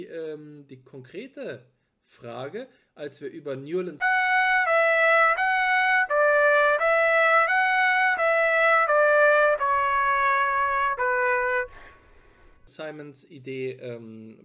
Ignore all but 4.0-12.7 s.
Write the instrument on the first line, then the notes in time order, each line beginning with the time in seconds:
trumpet
4.00 F#5
4.66 E5
5.36 F#5
6.09 D5
6.79 E5
7.47 F#5
8.17 E5
8.87 D5
9.59 C#5
10.97 B4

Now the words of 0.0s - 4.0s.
ähm, die konkrete Frage, als wir über Newland